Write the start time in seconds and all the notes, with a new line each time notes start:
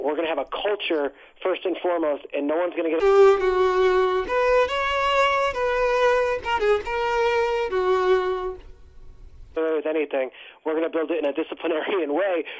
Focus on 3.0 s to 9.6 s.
3.00 G4
3.40 F#4
4.27 B4
4.68 C#5
5.53 B4
6.44 A#4
6.59 G#4
6.85 A#4
7.69 F#4